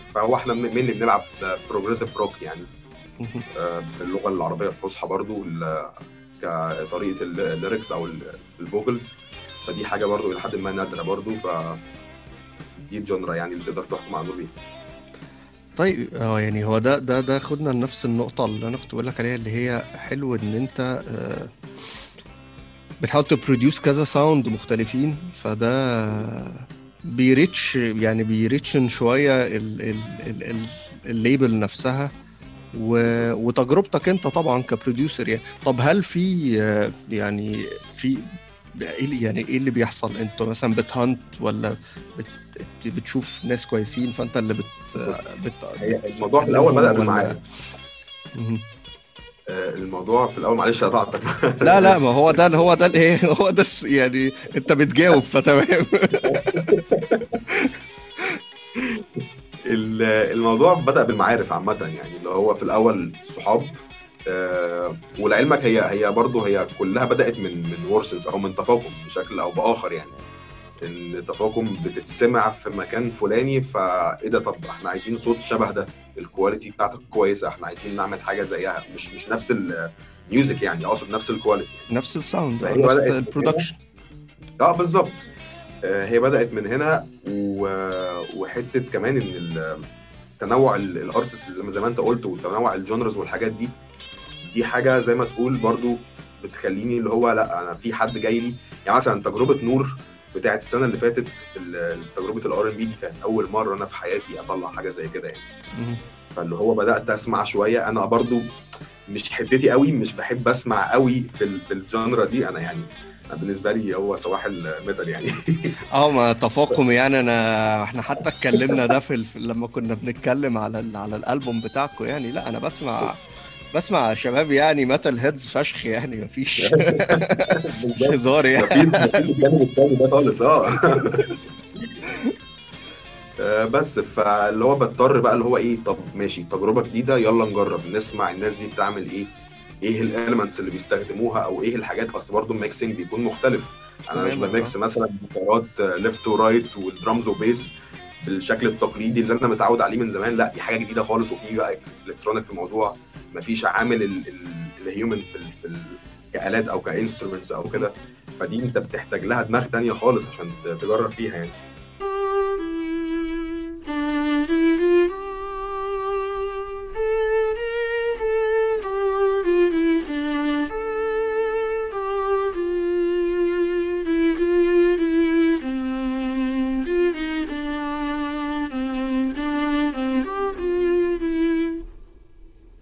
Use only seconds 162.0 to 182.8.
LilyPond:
\new Staff \with { instrumentName = "viola" } { \time 4/4 \tempo 4 = 97 g'4 e'2 d'4 | e'8 f'8 g'2. | a'4 ais'4 a'4 g'4 | f'8 e'8 d'4 a'2 |
g'4 f'2~ f'8 e'8 | f'4 e'4 c'2 | f'8 dis'8 d'2 c'4 | d'4 c'8 g'8 f'4 e'4 | }